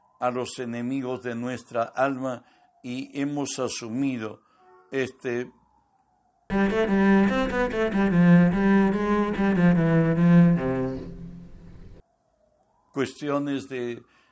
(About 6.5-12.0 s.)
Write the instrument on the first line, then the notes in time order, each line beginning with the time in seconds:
cello
6.50 G3
6.70 A3
6.87 G3
7.29 C4
7.50 B3
7.71 A3
7.93 G3
8.11 F3
8.52 G3
8.92 G#3
9.36 G3
9.56 F3
9.75 E3
10.16 F3
10.56 C3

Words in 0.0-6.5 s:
a los enemigos de nuestra alma y hemos asumido este